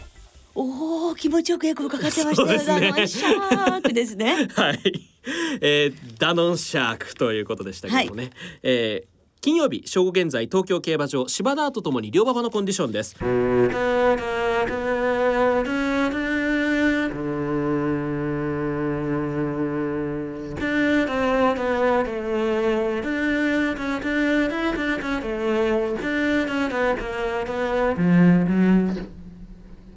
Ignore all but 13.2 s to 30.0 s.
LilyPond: \new Staff \with { instrumentName = "cello" } { \time 4/4 \tempo 4 = 122 b,4 b4 ais4 b4~ | b4 cis'4 d'2 | d1~ | d2. d'4 |
c'4 b4 a2 | d'4. cis'8 d'4 e'8 d'8 | cis'8 a4. d'4 cis'8 b8 | ais4 b4 f4 fis4 | }